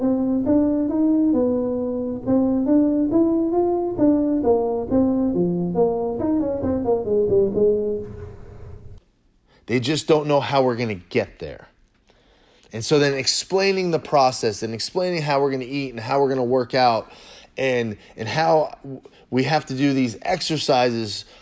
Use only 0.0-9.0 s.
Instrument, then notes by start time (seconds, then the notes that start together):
tuba
0.00 C4
0.46 D4
0.89 D#4
1.33 B3
2.26 C4
2.65 D4
3.11 E4
3.51 F4
3.98 D4
4.43 A#3
4.90 C4
5.34 F3
5.74 A#3
6.19 D#4
6.40 C#4
6.62 C4
6.84 A#3
7.05 G#3
7.29 G3
7.54 G#3